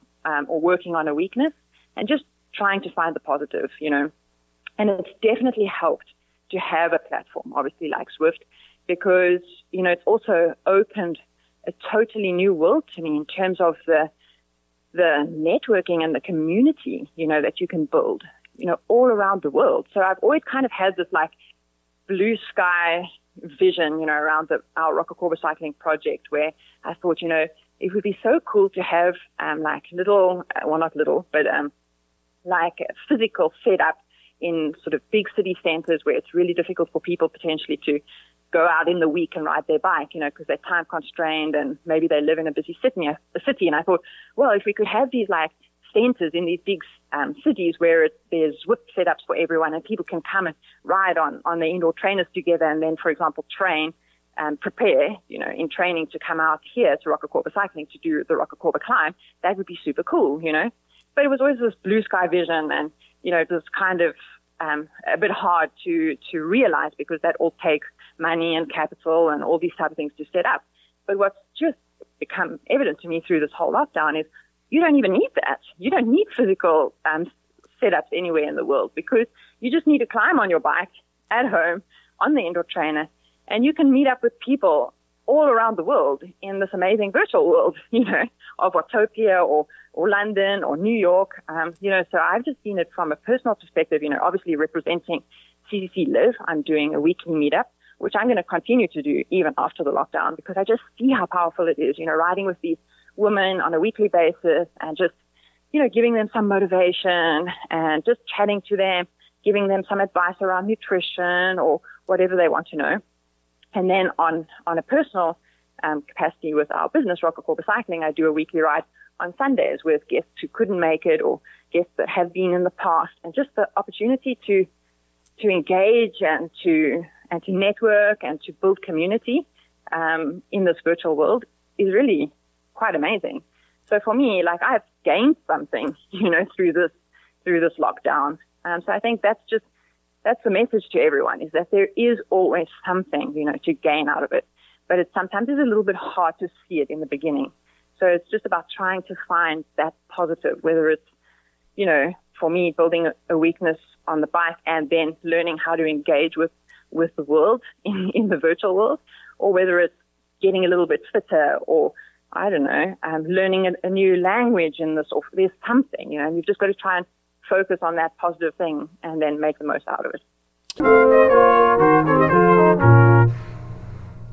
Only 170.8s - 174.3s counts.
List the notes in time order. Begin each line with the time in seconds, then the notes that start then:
170.80 A3 C4 C5 F5
171.10 D#5
171.29 A#3 F4 C#5
171.55 A#4
171.77 D#3 F#4 C5
172.05 C4 A4 C#5
172.15 G4 D#5
172.28 F3 F4 A4 C5
172.57 D#4
172.77 A#2 C#4 F4 A#4